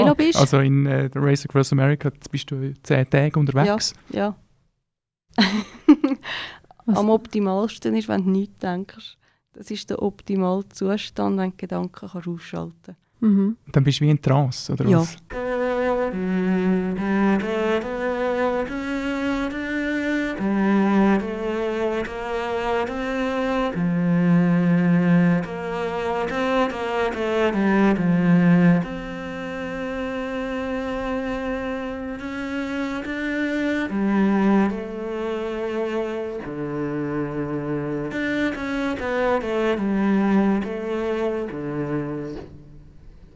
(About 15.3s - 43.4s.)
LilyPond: \new Staff \with { instrumentName = "cello" } { \time 4/4 \tempo 4 = 71 b4 fis4 g8 a8 b4 | cis'4 d'4 g4 a4 | ais4 c'4 f2 | ais4 c'8 ais8 a8 g8 f4 |
c'1 | cis'4 d'4 g4 a4~ | a4 d2 d'8 cis'8 | b8 a8 g4 a4 d4 | }